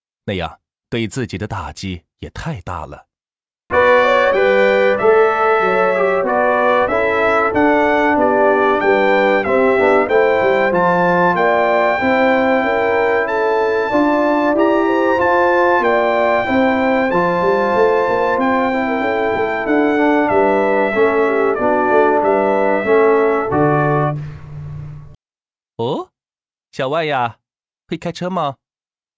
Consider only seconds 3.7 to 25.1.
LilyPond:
<<
  \new Staff \with { instrumentName = "trumpet" } { \time 4/4 \tempo 4 = 94 d''4 g''4 e''2 | d''4 e''4 fis''4 d''4 | g''4 e''4 g''4 a''4 | g''2. a''4~ |
a''4 ais''4 a''4 g''4~ | g''4 a''2 g''4~ | g''4 fis''4 e''2 | d''4 e''2 d''4 | }
  \new Staff \with { instrumentName = "horn" } { \time 4/4 b'8 cis''8 d''2 cis''4 | b'4 a'2 g'4 | b'4 g'4 c''2 | d''4 c''4 ais'4 a'4 |
d''4. c''4. d''4 | c''2.~ c''8. ais'16 | a'2 b'4 a'8 g'8 | fis'4 b'4 a'2 | }
  \new Staff \with { instrumentName = "trombone" } { \time 4/4 fis'4 b'4 a'4. g'8 | fis'4 e'4 d'2~ | d'4 c'8 d'8 e'4 f'4~ | f'4 e'2. |
f'4 g'4 f'2 | e'4 f'2~ f'8 e'8~ | e'4. d'4. cis'4 | d'2 cis'4 fis'4 | }
  \new Staff \with { instrumentName = "tuba" } { \time 4/4 b4 g4 a4 fis4 | b4 cis'4 d'4 b4 | g4 c'8 b8 a8 g8 f4 | ais4 c'4 cis'2 |
d'4 e'4 f'4 ais4 | c'4 f8 g8 a8 ais8 c'4 | cis'8 a8 d'4 g4 a4 | b8 a8 g4 a4 d4 | }
>>